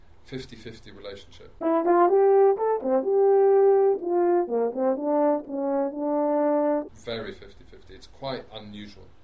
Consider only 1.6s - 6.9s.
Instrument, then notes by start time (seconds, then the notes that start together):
horn
1.61 E4
1.85 F4
2.08 G4
2.57 A4
2.82 C4
3.02 G4
4.01 F4
4.47 A#3
4.73 C4
4.96 D4
5.47 C#4
5.91 D4